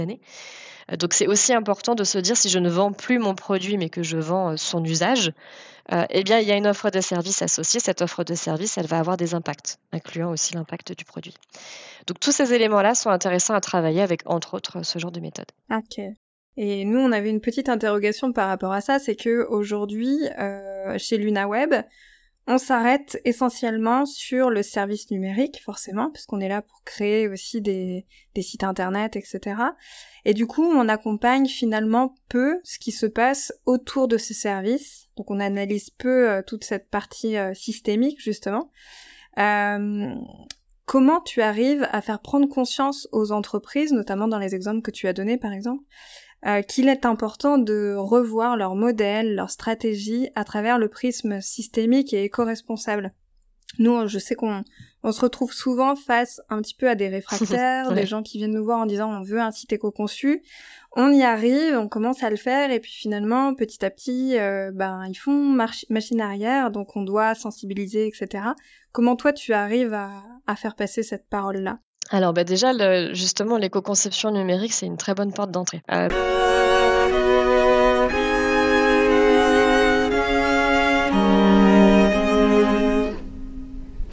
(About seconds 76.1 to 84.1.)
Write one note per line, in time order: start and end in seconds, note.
76.10 77.10 A#3
76.10 78.10 F#4
76.10 77.10 C#5
76.10 77.11 F#5
77.10 78.10 B3
77.10 78.10 B4
77.10 78.09 D#5
78.09 80.11 C4
78.09 80.10 D#4
78.09 81.09 G#4
78.09 79.09 G#5
79.10 80.10 F#5
80.10 82.10 C#4
80.10 81.11 C#4
80.10 81.10 F5
81.09 82.11 G3
81.09 82.09 A#4
81.09 83.12 D#5
82.09 83.12 G#3
82.09 83.11 C4
82.09 83.09 G#4